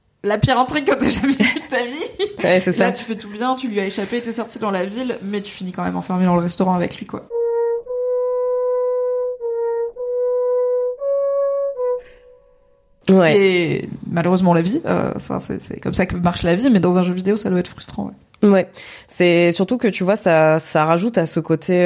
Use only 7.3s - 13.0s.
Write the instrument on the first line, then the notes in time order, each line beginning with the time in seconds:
horn
7.30 A#4
7.85 B4
9.40 A#4
9.95 B4
10.98 C#5
11.75 B4